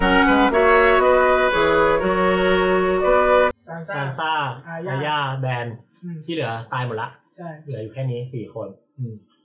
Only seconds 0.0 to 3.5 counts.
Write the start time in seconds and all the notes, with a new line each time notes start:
0.00 F#3 C#4 A#4 F#5
0.26 G#3 B4
0.50 A#3 F#4 C#5 E5
0.98 B3 B4 D#5
1.51 E3 G#4 C#5
1.99 F#3 F#4 A#4
2.99 B3 B4 D5